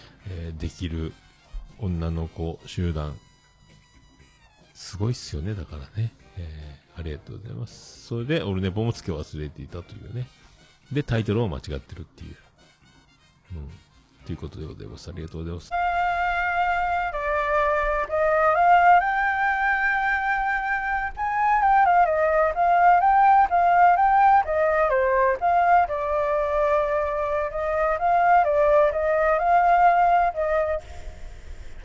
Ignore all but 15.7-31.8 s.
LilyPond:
\new Staff \with { instrumentName = "flute" } { \time 4/4 \tempo 4 = 127 f''2. d''4~ | d''4 dis''4 f''4 g''4~ | g''2.~ g''8 gis''8~ | gis''8 g''8 f''8 dis''4 f''4 g''8~ |
g''8 f''4 g''4 dis''4 c''8~ | c''8 f''4 d''2~ d''8~ | d''4 dis''4 f''4 d''4 | dis''4 f''2 dis''4 | }